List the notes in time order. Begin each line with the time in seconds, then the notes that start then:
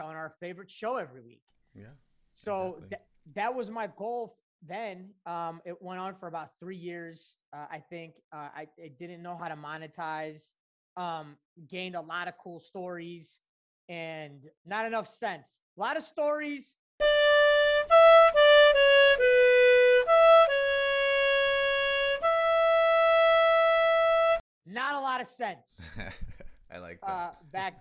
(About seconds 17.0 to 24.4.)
17.00 D5
17.89 E5
18.33 D5
18.74 C#5
19.18 B4
20.06 E5
20.47 C#5
22.21 E5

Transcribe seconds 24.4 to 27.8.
not a lot of sense I like that. uh, back